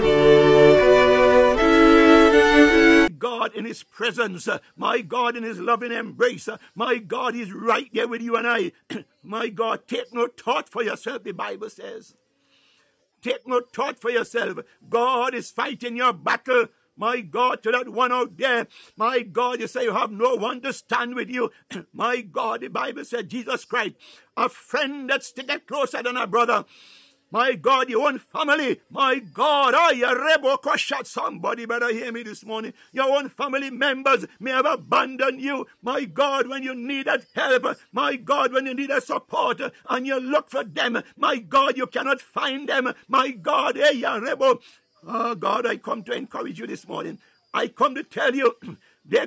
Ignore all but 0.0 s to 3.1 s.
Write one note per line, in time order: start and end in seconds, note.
0.00 0.79 D3
0.00 1.54 F#4
0.00 0.77 A4
0.00 1.56 D5
0.79 1.57 B3
0.79 1.53 B4
1.53 3.07 A4
1.53 2.32 E5
1.60 2.31 C#4
1.60 2.31 E4
2.31 2.69 D4
2.31 3.08 F#5
2.70 3.08 C#4
2.70 3.08 E4